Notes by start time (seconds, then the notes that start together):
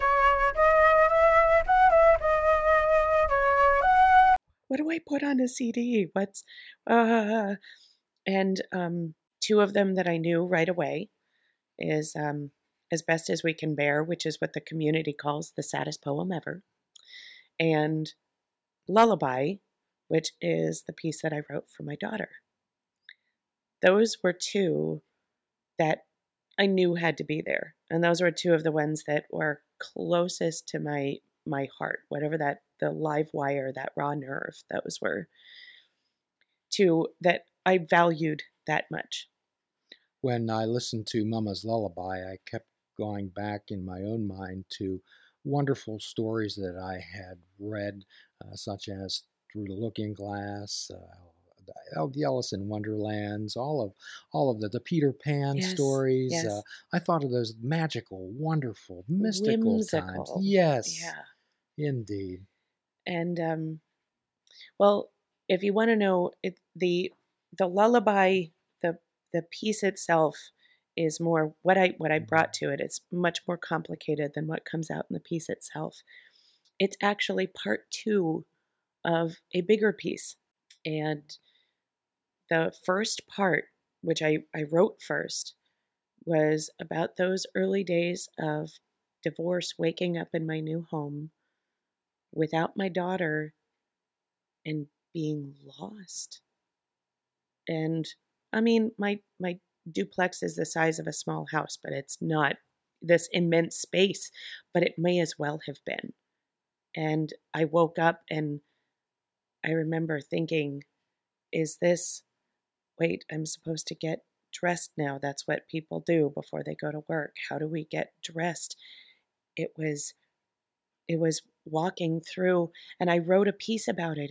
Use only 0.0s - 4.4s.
0.00 C#5
0.54 D#5
1.08 E5
1.66 F#5
1.90 E5
2.19 D#5
3.28 C#5
3.81 F#5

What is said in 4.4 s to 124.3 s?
what do I put on a CD? What's uh, and um, two of them that I knew right away is um, as best as we can bear, which is what the community calls the saddest poem ever, and lullaby, which is the piece that I wrote for my daughter. Those were two that I knew had to be there, and those were two of the ones that were closest to my my heart, whatever that the live wire, that raw nerve, those were two that I valued that much. When I listened to Mama's Lullaby, I kept going back in my own mind to wonderful stories that I had read, uh, such as Through the Looking Glass, uh, the- Alice in Wonderlands, all of all of the, the Peter Pan Yes, stories. yes. Uh, I thought of those magical, wonderful, mystical Whimsical. times. Yes, Yeah. indeed. And um, well, if you want to know it, the the lullaby, the piece itself is more what I what I mm-hmm. brought to it. It's much more complicated than what comes out in the piece itself. It's actually part two of a bigger piece, and the first part, which I, I wrote first, was about those early days of divorce, waking up in my new home without my daughter and being lost. And I mean, my my duplex is the size of a small house, but it's not this immense space, but it may as well have been. And I woke up and I remember thinking, is this wait, I'm supposed to get dressed now. That's what people do before they go to work. How do we get dressed? It was it was walking through and I wrote a piece about it.